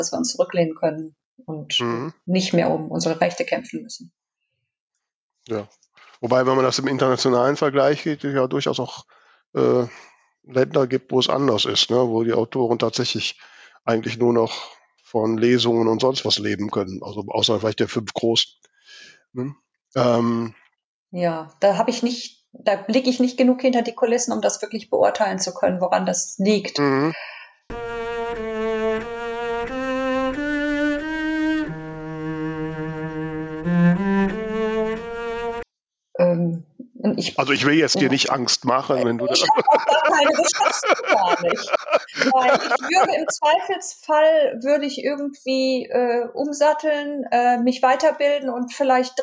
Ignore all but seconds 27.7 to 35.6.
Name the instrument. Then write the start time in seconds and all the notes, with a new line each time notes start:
cello
27.70 A#3
28.36 A3
29.01 A#3
29.68 C4
30.34 D4
30.99 D#4
31.67 D#3
33.64 F3
33.96 G3
34.31 A3
34.97 A#3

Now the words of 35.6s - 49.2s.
Ähm, ich, also ich will jetzt ja. dir nicht Angst machen, wenn du ich das. Gar keine, das gar nicht. Weil ich würde im Zweifelsfall würde ich irgendwie äh, umsatteln, äh, mich weiterbilden und vielleicht